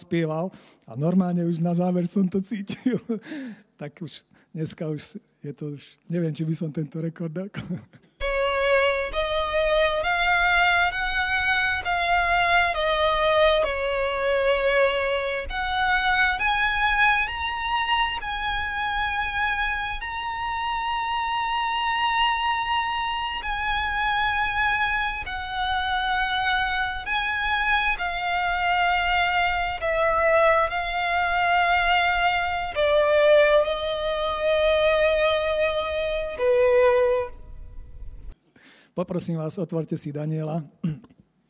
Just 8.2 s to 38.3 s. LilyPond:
\new Staff \with { instrumentName = "violin" } { \time 4/4 \tempo 4 = 66 cis''4 dis''4 f''4 fis''4 | f''4 dis''4 cis''2 | fis''4 gis''4 ais''4 gis''4~ | gis''4 ais''2.~ |
ais''8. gis''2 fis''4~ fis''16~ | fis''8. gis''4 f''2 e''16~ | e''8. f''2~ f''16 d''4 | dis''2. b'4 | }